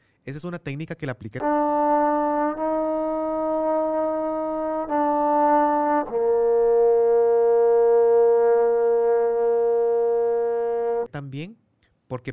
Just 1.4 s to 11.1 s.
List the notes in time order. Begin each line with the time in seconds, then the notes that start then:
1.40 D4
2.56 D#4
4.88 D4
6.09 A#3